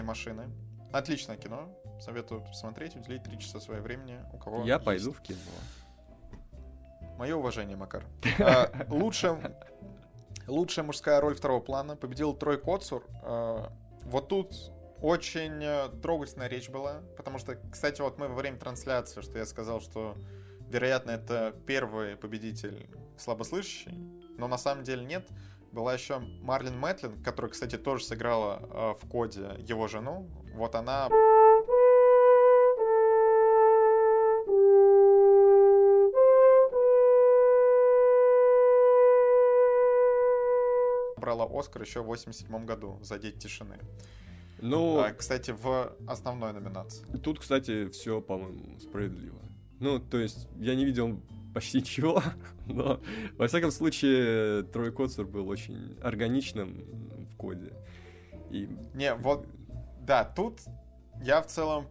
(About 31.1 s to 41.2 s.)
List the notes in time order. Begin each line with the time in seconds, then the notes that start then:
31.10 A4
31.68 B4
32.77 A4
34.47 G4
36.13 C5
36.72 B4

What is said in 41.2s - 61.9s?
брала Оскар еще в 87 году за «Дети тишины». Ну, А, кстати, в основной номинации. тут, кстати, все, по-моему, справедливо. Ну, то есть, я не видел почти ничего, но, во всяком случае, Трой был очень органичным в коде. И Не, вот, да, тут я в целом